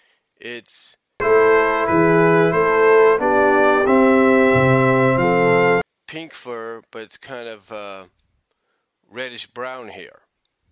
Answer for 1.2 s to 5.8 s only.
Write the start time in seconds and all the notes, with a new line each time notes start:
1.20 A3 E4 A4 C5
1.87 E3 G#4 B4
2.52 A3 A4 C5
3.18 B3 D4 G4 D5
3.86 C4 E5
4.54 C3
5.17 F3 A4 F5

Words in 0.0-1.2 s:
it's